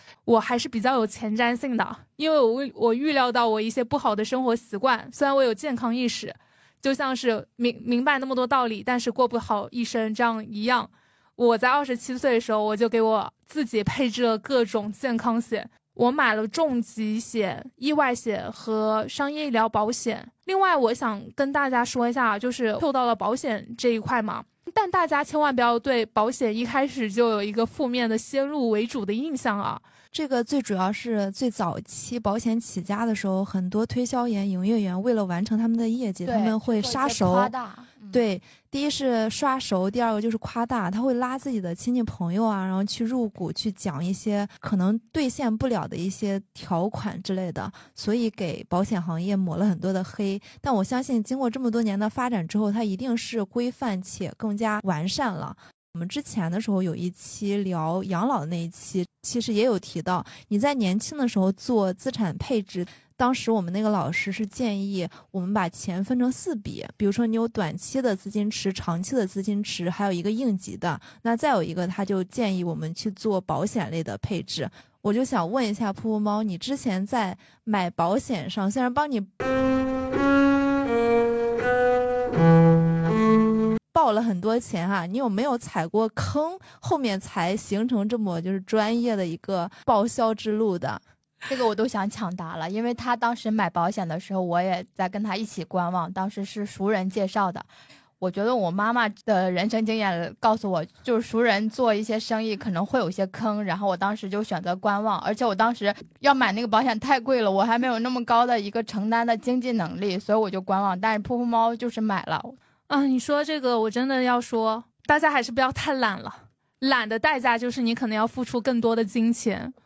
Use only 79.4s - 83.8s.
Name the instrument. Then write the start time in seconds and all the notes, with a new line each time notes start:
double bass
79.40 C4
80.16 C#4
80.85 A#3
81.61 B3
82.36 E3
83.09 A3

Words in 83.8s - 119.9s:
报了很多钱哈，你有没有踩过坑？后面才形成这么就是专业的一个报销之路的？这个我都想抢答了，因为他当时买保险的时候，我也在跟他一起观望。当时是熟人介绍的，我觉得我妈妈的人生经验告诉我，就是熟人做一些生意可能会有些坑，然后我当时就选择观望。而且我当时要买那个保险太贵了，我还没有那么高的一个承担的经济能力，所以我就观望。但是噗噗猫就是买了。啊，你说这个我真的要说，大家还是不要太懒了。懒的代价就是你可能要付出更多的金钱。